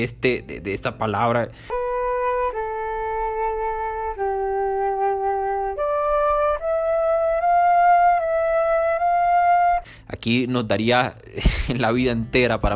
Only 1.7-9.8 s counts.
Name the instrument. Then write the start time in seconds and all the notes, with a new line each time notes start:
flute
1.70 B4
2.52 A4
4.16 G4
5.76 D5
6.59 E5
7.40 F5
8.19 E5
8.98 F5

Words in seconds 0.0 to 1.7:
este, de, esta palabra,